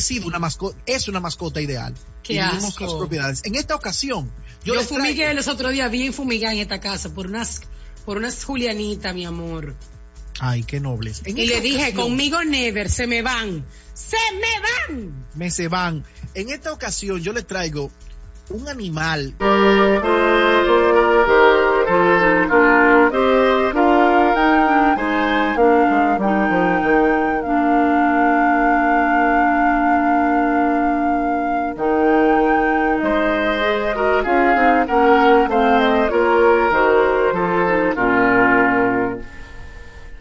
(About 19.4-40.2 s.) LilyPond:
<<
  \new Staff \with { instrumentName = "flute" } { \time 4/4 \tempo 4 = 97 d''4 dis''4 d''4 c''4~ | c''4 ais'4 dis''4 f''4 | g''4 gis''4 f''4 g''4~ | g''4 f''2.~ |
f''1 | g''2 dis''2 | f''4 fis''4 f''8 dis''8 cis''4 | c''2 ais'2 | }
  \new Staff \with { instrumentName = "oboe" } { \time 4/4 ais'4 c''4. ais'4. | a'4 f'4 c''4 ais'4~ | ais'4 c''4 ais'2~ | ais'1~ |
ais'1~ | ais'2 c''4. ais'8 | gis'4 ais'4 c''4 ais'4~ | ais'4 a'4 f'2 | }
  \new Staff \with { instrumentName = "clarinet" } { \time 4/4 g'4 f'2 g'4 | f'8 dis'8 d'4 g'4 f'4 | dis'8 d'8 dis'4 d'4 dis'4~ | dis'4 d'2.~ |
d'1 | dis'2. gis'8 fis'8 | f'8 dis'8 cis'4 c'4 f'4 | fis'4 f'8 dis'8 cis'2 | }
  \new Staff \with { instrumentName = "bassoon" } { \time 4/4 g4 a4 ais4 dis4 | f4 ais4 c'4 d'4 | dis'4 gis4 ais8 gis8 g8 f8 | dis4 ais2.~ |
ais1 | dis2 gis2 | cis'8 c'8 ais4 a4 ais4 | dis4 f4 ais,2 | }
>>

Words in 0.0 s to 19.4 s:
sido una mascota, es una mascota ideal. Qué asco. las propiedades. En esta ocasión, yo, Yo, fumigué traigo- los otros días bien fumigada en esta casa por unas, por unas Julianitas, mi amor. Ay, qué nobles. En Y le dije, ocasión- conmigo never, se me van. ¡Se me van! me se van. En esta ocasión yo le traigo un animal